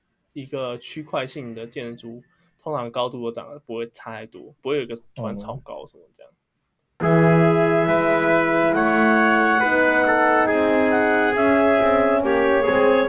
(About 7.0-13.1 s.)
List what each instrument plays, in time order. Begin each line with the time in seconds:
7.00 double bass E3, horn E4, trumpet G#4, clarinet E5
7.87 double bass G#3, trumpet B4
8.72 double bass A3, trumpet C#5, clarinet F#5
9.59 double bass B3, horn D#4, trumpet B4
10.07 trumpet A4
10.46 double bass C4, trumpet G#4, clarinet G#5
10.90 clarinet F#5
11.35 double bass C#4, horn C#4, clarinet E5
11.81 double bass C4
12.23 double bass A#3, trumpet G4, clarinet C#5
12.62 horn C4, trumpet G#4
12.68 double bass G#3